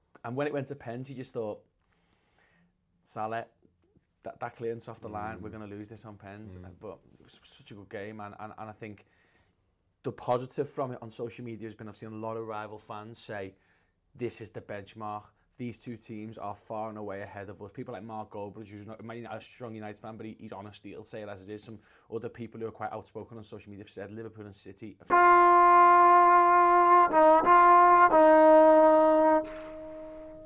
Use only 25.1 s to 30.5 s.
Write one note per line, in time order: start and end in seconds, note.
25.10 27.10 F4
27.11 27.44 D#4
27.44 28.11 F4
28.11 29.44 D#4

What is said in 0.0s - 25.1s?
and when it went to pens, he just thought, Salah, that, that clearance off the mm. line, we're mm. going to lose this on pens. Mm. But it was such a good game, and, and, and I think the positive from it on social media has been I've seen a lot of rival fans say, this is the benchmark. These two teams are far and away ahead of us. People like Mark Goldbridge, who's not, not a strong United fan, but he, he's honest, he'll say it as it is. Some other people who are quite outspoken on social media have said Liverpool and City have